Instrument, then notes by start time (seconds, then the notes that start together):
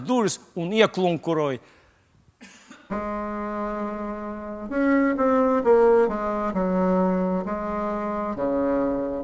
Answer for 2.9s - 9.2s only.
bassoon
2.90 G#3
4.69 C#4
5.17 C4
5.64 A#3
6.07 G#3
6.53 F#3
7.45 G#3
8.35 C#3